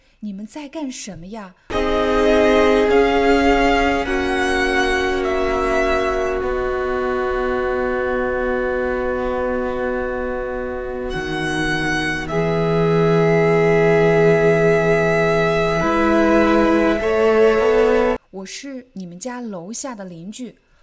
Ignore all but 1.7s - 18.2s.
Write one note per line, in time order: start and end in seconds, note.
1.70 2.89 C4
1.70 2.88 D#4
1.70 4.06 G#4
1.70 2.89 D#5
2.89 4.06 C#4
2.89 6.40 C#4
2.89 4.05 F5
4.05 6.41 A#3
4.05 12.29 F#4
4.05 5.22 F#5
5.23 6.41 E5
6.40 15.81 B3
6.40 11.12 B3
6.40 11.09 D#5
11.09 12.32 D#3
11.09 12.27 F#5
12.28 15.82 E3
12.28 15.80 G#4
12.28 18.16 E5
15.80 17.00 G#3
15.80 16.99 E4
15.80 16.97 B4
17.00 17.58 A3
17.00 18.17 A4
17.00 18.17 C#5
17.58 18.17 B3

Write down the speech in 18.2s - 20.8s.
我是你们家楼下的邻居，